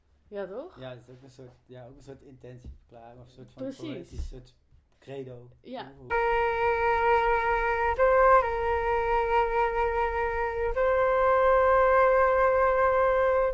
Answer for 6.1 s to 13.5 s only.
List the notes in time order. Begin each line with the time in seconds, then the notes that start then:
6.10 A#4
7.97 C5
8.42 A#4
10.75 C5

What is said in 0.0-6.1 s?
Ja, toch? Ja, het is ook een soort, ja, ook een soort intentieverklaring of een soort van Precies. poëtisch soort credo. Ja,